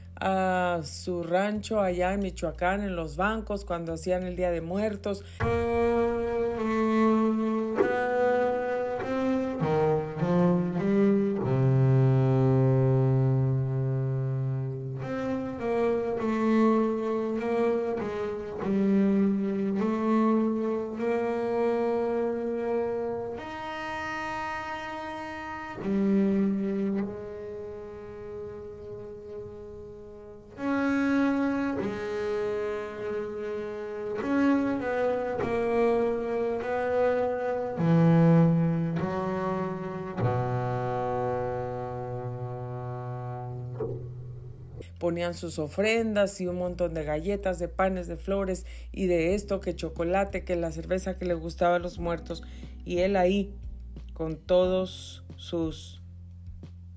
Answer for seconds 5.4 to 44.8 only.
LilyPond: \new Staff \with { instrumentName = "double bass" } { \time 4/4 \tempo 4 = 50 ais4 a4 b4 c'8 dis8 | f8 g8 c2. | c'8 ais8 a4 ais8 gis8 g4 | a4 ais2 dis'4~ |
dis'4 g4 gis2~ | gis4 cis'4 gis2 | cis'8 b8 ais4 b4 e4 | fis4 b,2. | }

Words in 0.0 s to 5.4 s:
a su rancho allá en Michoacán, en los bancos, cuando hacían el Día de Muertos,